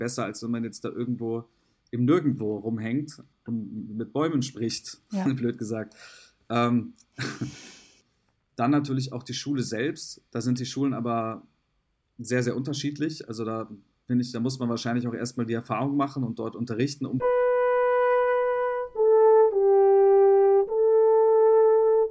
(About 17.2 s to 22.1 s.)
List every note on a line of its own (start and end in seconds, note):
17.20 18.91 B4
18.95 19.51 A4
19.51 20.67 G4
20.67 22.10 A4